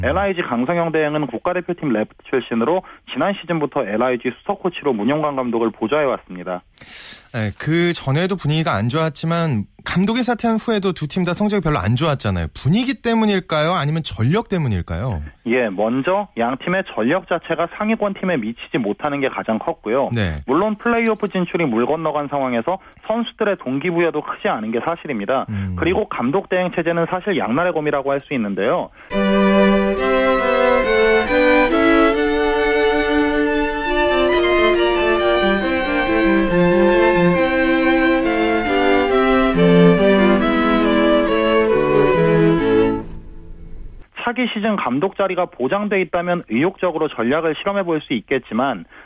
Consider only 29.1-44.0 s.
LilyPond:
<<
  \new Staff \with { instrumentName = "violin" } { \time 4/4 \tempo 4 = 138 d''2 e''2 | fis''4 g''4 e''4 fis''4~ | fis''2 a''2 | b''16 c'''8. ais''8 a''8 g''2~ |
g''4 a''2 g''4~ | g''4 f''2 e''4 | d''2 e''4 d''4 | cis''4 b'2 a'4 | }
  \new Staff \with { instrumentName = "violin" } { \time 4/4 b'2 c''2~ | c''4 b'4 a'2~ | a'2. d''4 | dis''4 d''2 c''4~ |
c''1~ | c''2 g'2 | a'4 g'8 f'8 e'2~ | e'4 fis'4 e'2 | }
  \new Staff \with { instrumentName = "viola" } { \time 4/4 g'1 | a'4 d'4 e'4 d'4~ | d'2. f'4~ | f'2. e'8 d'8 |
e'4 f'2 e'4~ | e'2 d'4 c'4~ | c'4 b2. | a4. gis16 fis16 gis4 cis'4 | }
  \new Staff \with { instrumentName = "cello" } { \time 4/4 g2 c'4 b4 | a4 b4 cis'4 d'4~ | d'2.~ d'8 c'8 | ais8 a8 ais8 a8 ais8 g8 c'8 ais8 |
a8 g8 f8 g8 a8 f8 c'4~ | c'4 a4 b4 c'4 | f4 g4 gis2 | a4 d4 e4 a,4 | }
>>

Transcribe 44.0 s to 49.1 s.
차기 시즌 감독 자리가 보장돼 있다면 의욕적으로 전략을 실험해 볼 수 있겠지만